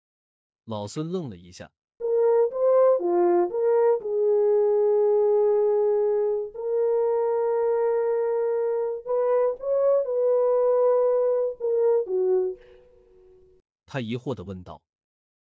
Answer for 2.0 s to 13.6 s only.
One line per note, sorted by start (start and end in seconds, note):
2.00 2.50 A#4
2.51 2.99 C5
2.99 3.49 F4
3.49 4.00 A#4
4.01 6.53 G#4
6.54 9.05 A#4
9.05 9.55 B4
9.59 10.04 C#5
10.04 11.56 B4
11.60 12.06 A#4
12.06 12.57 F#4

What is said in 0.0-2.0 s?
老孙愣了一下，